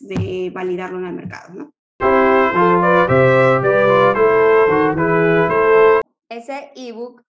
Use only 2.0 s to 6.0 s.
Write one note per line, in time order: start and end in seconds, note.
2.00 2.52 C4
2.00 2.54 E4
2.00 2.52 G4
2.00 2.80 C5
2.52 3.06 F3
2.52 3.07 F4
2.52 2.82 A4
2.81 3.08 B4
2.81 3.08 D5
3.07 3.61 C3
3.07 3.88 G4
3.07 3.61 C5
3.07 3.61 E5
3.61 4.15 G3
3.61 4.15 B4
3.61 4.14 D5
3.88 4.14 F4
4.14 4.68 A3
4.14 4.68 E4
4.14 4.96 A4
4.14 4.94 C5
4.68 4.93 D#3
4.68 4.97 F#4
4.93 5.47 E3
4.93 6.02 E4
4.93 5.48 G#4
4.93 5.49 B4
5.48 6.01 A3
5.48 6.02 A4
5.48 6.02 C5